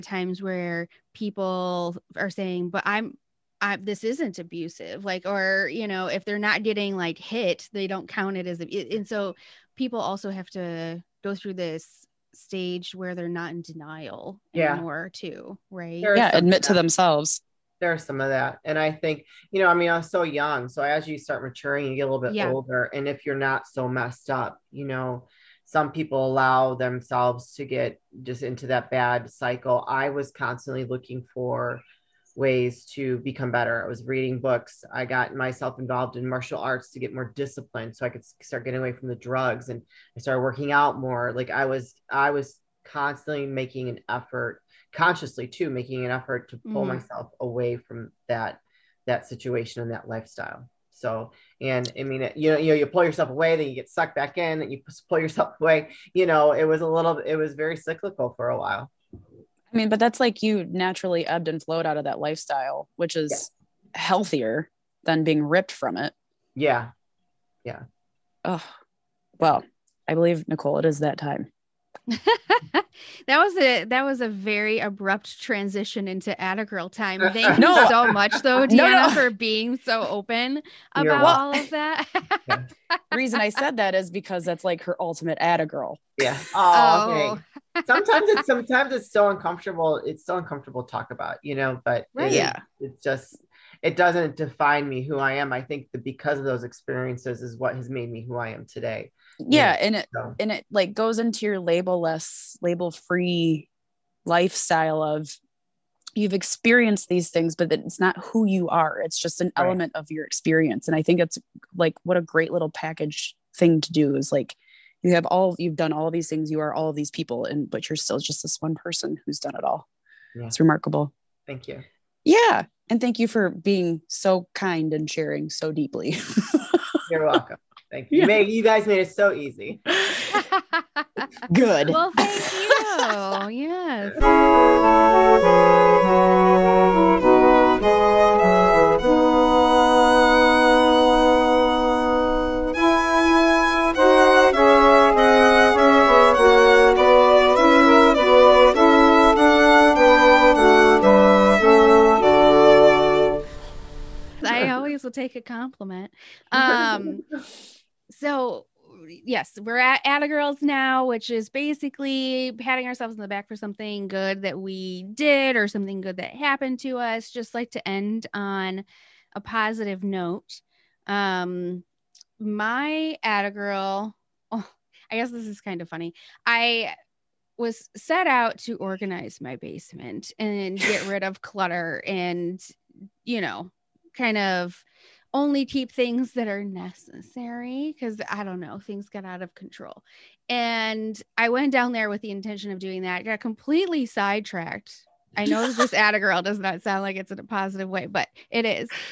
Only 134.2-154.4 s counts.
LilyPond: <<
  \new Staff \with { instrumentName = "violin" } { \time 4/4 \tempo 4 = 100 cis''1~ | cis''4 b'4 dis''4 e''4 | fis''1~ | fis''2~ fis''16 gis''4.~ gis''16~ |
gis''16 fis''4 e''4 fis''4 e''8.~ | e''16 fis''4 d''4 e''4 d''8.~ | d''16 e''4 fis''4 g''4 fis''8. | e''2 d''2 | }
  \new Staff \with { instrumentName = "saxophone" } { \time 4/4 gis'4 a'4 b'2 | ais'4 fis'4 b'2~ | b'1~ | b'1~ |
b'16 c''4 cis''4 dis''4 cis''8.~ | cis''4~ cis''16 b'4. ais'8 b'8.~ | b'16 a'2 b'4 fis'8. | b'4 a'2. | }
  \new Staff \with { instrumentName = "saxophone" } { \time 4/4 e'4. fis'8 gis'4 fis'4~ | fis'8 e'8 dis'4 gis'2 | dis'1~ | dis'2~ dis'16 e'4.~ e'16~ |
e'16 fis'4 gis'2~ gis'8.~ | gis'16 fis'2 e'4 fis'8.~ | fis'16 e'4 d'2~ d'8.~ | d'4 cis'4 fis'2 | }
  \new Staff \with { instrumentName = "bassoon" } { \time 4/4 cis'8 b8 a4 f4 fis4~ | fis4 b,4 gis4 fis8 e8 | b1~ | b2~ b16 e'4.~ e'16~ |
e'16 dis'4 cis'4 c'4 cis'8 b16~ | b16 ais4 b4 cis'4 b8.~ | b16 cis'4 d'4 b4 a8. | g4 a4 d2 | }
>>